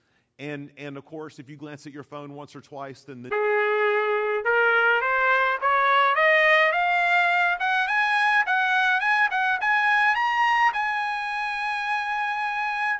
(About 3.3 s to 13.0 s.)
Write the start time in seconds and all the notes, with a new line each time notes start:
3.30 G#4
4.44 A#4
5.01 C5
5.61 C#5
6.15 D#5
6.72 F5
7.59 F#5
7.87 G#5
8.46 F#5
9.00 G#5
9.30 F#5
9.61 G#5
10.15 A#5
10.73 G#5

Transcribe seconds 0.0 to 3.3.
And, and of course, if you glance at your phone once or twice, then the